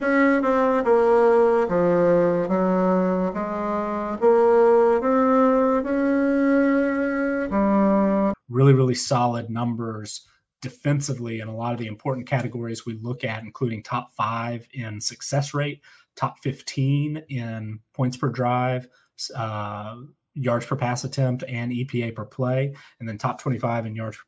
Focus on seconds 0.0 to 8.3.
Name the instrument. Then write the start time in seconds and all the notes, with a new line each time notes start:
bassoon
0.00 C#4
0.42 C4
0.84 A#3
1.68 F3
2.48 F#3
3.33 G#3
4.20 A#3
5.00 C4
5.83 C#4
7.50 G3